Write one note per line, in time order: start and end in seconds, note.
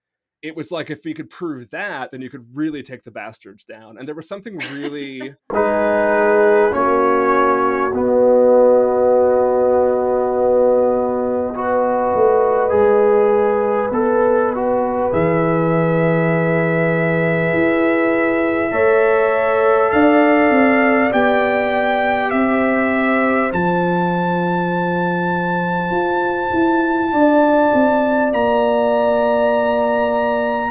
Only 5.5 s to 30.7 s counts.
5.50 6.70 G#3
5.50 6.71 D#4
5.50 6.74 G#4
5.50 6.73 B4
6.71 7.92 A#3
6.71 7.91 C#4
6.71 11.54 F#4
6.71 7.93 C#5
7.93 12.13 B3
7.93 11.54 B3
7.93 15.12 D#5
11.54 12.69 F#4
11.54 18.71 B4
12.14 12.72 A3
12.69 13.90 G#3
12.69 13.89 G#4
13.90 15.10 B3
13.90 14.53 A4
14.54 15.11 F#4
15.11 17.52 E3
15.11 18.71 G#4
15.11 19.91 E5
17.53 18.71 E4
18.71 19.92 A3
18.71 21.11 A4
18.71 19.92 C#5
19.91 20.50 D4
19.91 22.31 D5
19.91 21.11 F5
20.50 21.10 C4
21.12 22.32 B3
21.12 23.50 G4
21.12 22.30 G5
22.30 23.52 C4
22.30 27.11 C5
22.30 23.50 E5
23.50 25.90 F3
23.50 30.71 F4
23.50 28.32 A5
25.90 26.50 F4
26.52 27.12 E4
27.12 27.72 D4
27.12 30.71 D5
27.73 28.32 C4
28.32 30.71 A#3
28.32 30.71 A#5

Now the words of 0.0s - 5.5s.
it was like if we could prove that then you could really take the bastards down and there was something really